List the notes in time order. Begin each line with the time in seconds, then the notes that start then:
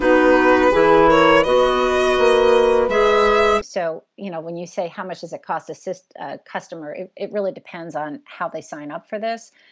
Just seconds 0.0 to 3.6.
0.00 B3 D#4 F#4 B4
0.71 E3 E4 G#4
1.07 A#4 C#5
1.42 B3 F#4 B4 D#5
2.18 A#3
2.88 G#3 G#4 E5